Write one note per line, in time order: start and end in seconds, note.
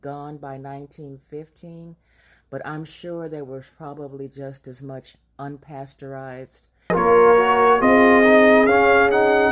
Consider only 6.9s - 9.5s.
6.90 7.81 A#3
6.90 7.36 F4
6.90 7.77 A#4
6.90 7.81 C#5
7.36 7.80 F#4
7.79 8.65 C4
7.79 8.23 F4
7.79 9.52 G#4
7.79 8.66 D#5
8.23 8.67 D#4
8.65 9.52 C#4
8.65 9.11 C#4
8.65 9.09 F5
9.11 9.52 D#4
9.11 9.52 F#5